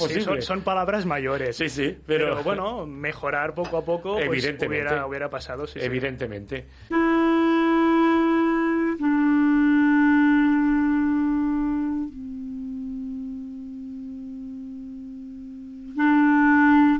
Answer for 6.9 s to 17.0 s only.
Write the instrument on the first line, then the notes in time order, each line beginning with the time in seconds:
clarinet
6.90 E4
8.98 D4
12.09 C4
15.96 D4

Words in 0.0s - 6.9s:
sí, imposible son, son palabras mayores. sí sí Pero, pero, bueno, mejorar poco a poco pues, Evidentemente. hubiera, hubiera pasado. Sí, sí. Evidentemente.